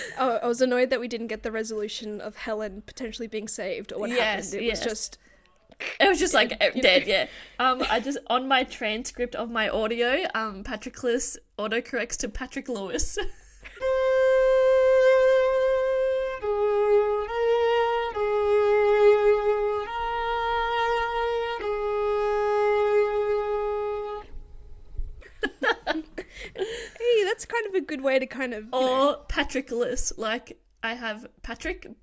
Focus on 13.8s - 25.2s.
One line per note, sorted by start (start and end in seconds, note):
13.80 16.40 C5
16.40 17.27 G#4
17.27 18.13 A#4
18.13 19.86 G#4
19.86 21.60 A#4
21.61 24.22 G#4